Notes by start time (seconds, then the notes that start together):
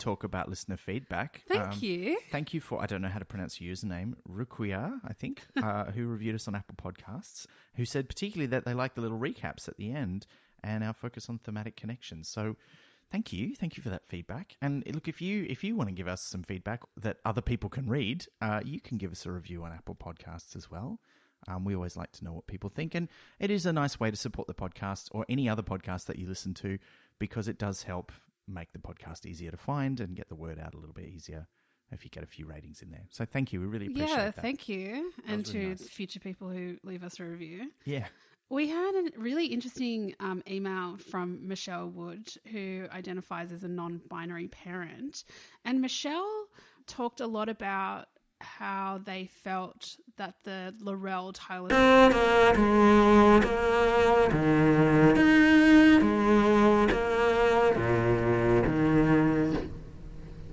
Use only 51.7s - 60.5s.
51.70 C4
52.11 A#3
52.55 G#3
53.44 A#3
54.32 D#3
55.15 D#4
56.01 G#3
56.91 A#3
57.76 A#2
58.66 D#3